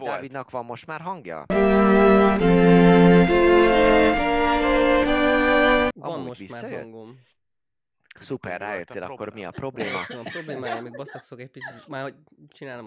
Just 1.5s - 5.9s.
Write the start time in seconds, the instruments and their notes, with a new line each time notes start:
1.50 cello G3, viola A#3, violin G4 E5
2.38 cello F3, viola C4, violin A4 F5
3.27 cello A3, viola F4, violin C5
3.71 viola D#4
4.13 cello A#3, viola D4, violin A#4
4.61 violin C5
5.04 cello B3, violin D5 G5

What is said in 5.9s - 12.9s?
Van Amúgy most már visszajött? hangom. Szuper, rájöttél, akkor probléma? mi a probléma? A problémája, még basszakszok egy picit, már hogy csinálom